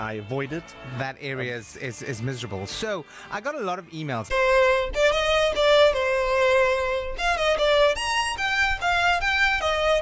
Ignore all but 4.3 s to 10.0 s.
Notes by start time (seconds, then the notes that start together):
4.30 C5
4.94 D5
5.12 D#5
5.55 D5
5.93 C5
7.18 F5
7.36 D#5
7.58 D5
7.95 A#5
8.37 G5
8.81 F5
9.20 G5
9.60 D#5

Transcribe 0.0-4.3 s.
I avoid it. That area um, is, is, is miserable. So I got a lot of emails.